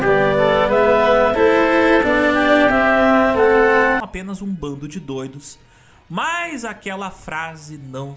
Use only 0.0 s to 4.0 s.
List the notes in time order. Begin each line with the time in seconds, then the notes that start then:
0.00 G3 B3 G4 D5
0.38 A4
0.67 G#3 B4 E5
1.34 A3 E4 A4 C5
2.03 B3 D4 D5
2.34 G4
2.68 C4 E5
3.34 A3 A4 F#5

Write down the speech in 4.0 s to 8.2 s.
apenas um bando de doidos, mas aquela frase não